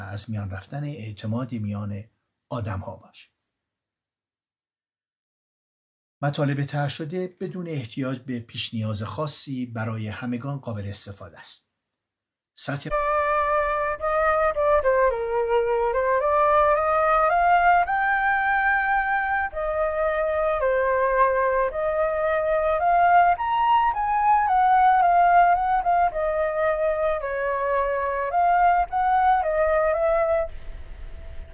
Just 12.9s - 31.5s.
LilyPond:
\new Staff \with { instrumentName = "flute" } { \time 4/4 \tempo 4 = 109 d''2 dis''4 d''8 c''8 | ais'4. c''8 d''4 dis''4 | f''4 g''2. | dis''2 c''2 |
dis''2 f''4 ais''4 | gis''4 fis''4 f''4 fis''8 f''8 | dis''2 cis''2 | f''4 fis''4 dis''4 e''4 | }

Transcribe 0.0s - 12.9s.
از میان رفتن اعتماد میان آدم ها باشه مطالب تر شده بدون احتیاج به پیش نیاز خاصی برای همگان قابل استفاده است. سطح